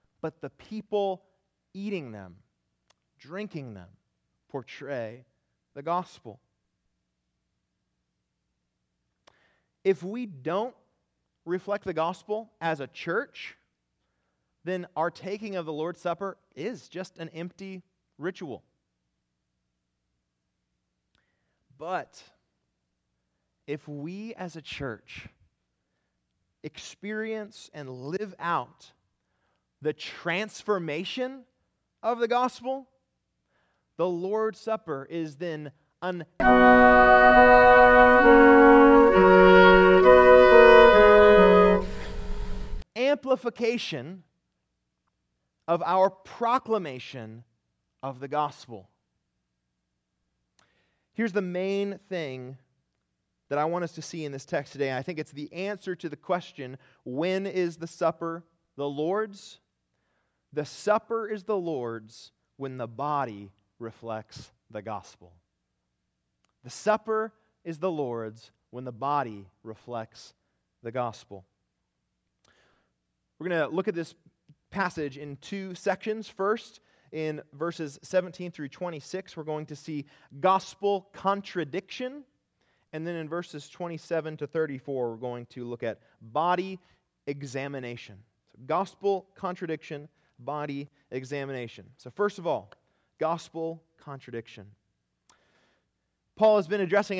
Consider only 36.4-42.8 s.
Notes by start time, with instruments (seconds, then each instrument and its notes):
36.40 bassoon B2, clarinet B3, oboe F#4, flute D#5
37.33 bassoon B3
38.19 bassoon A#3, clarinet C#4, flute C#5
39.08 clarinet F#4, oboe A#4
39.15 bassoon F#3
40.01 bassoon B3, oboe B4, flute D#5
40.49 bassoon A#3
40.90 bassoon G#3, clarinet G#4
41.35 bassoon F#3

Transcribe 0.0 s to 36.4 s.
but the people eating them, drinking them, portray the gospel. If we don't reflect the gospel as a church, then our taking of the Lord's Supper is just an empty ritual. But if we as a church experience and live out the transformation of the gospel, the Lord's Supper is then an